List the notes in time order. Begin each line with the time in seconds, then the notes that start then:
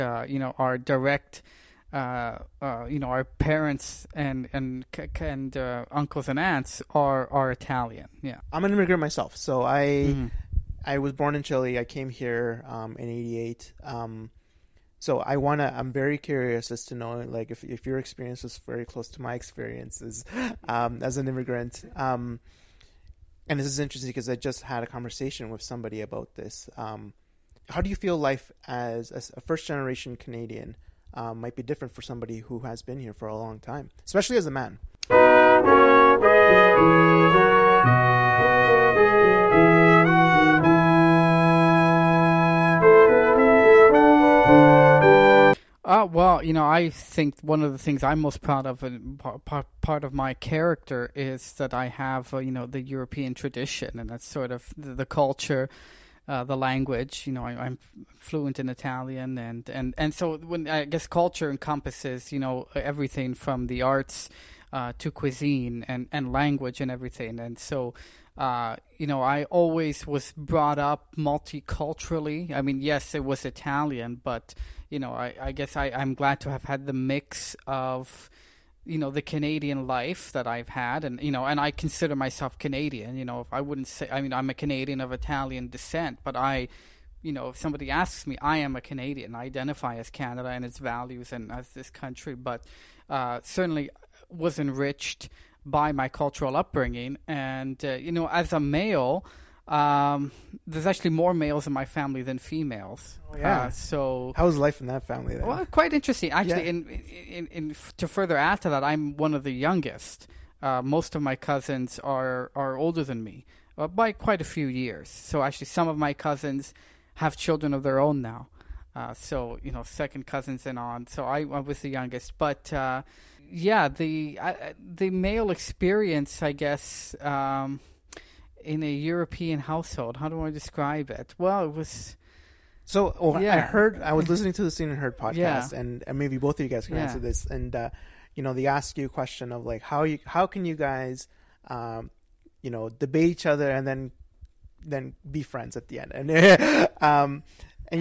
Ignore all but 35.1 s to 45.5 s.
35.10 B3 D#4 F#4 B4
35.64 A#3 C#4 C#5
36.20 G#3 G#4 B4 D#5
36.48 F#3
36.76 E3 C#5
37.31 F#3 F#4 A#4
37.83 B2 B4 D#5
38.39 B3
38.66 A#3
38.94 G#3 G#4
39.22 F#3
39.50 E3 E5
40.05 F#4 F#5
40.32 D#3
40.59 E3 E4 G#5
42.80 A3 A4 C5
43.07 B3 B4
43.35 C4 E5
43.63 A3
43.88 D4 F#5
44.19 B4
44.45 D3 C5
45.01 G3 B4 G5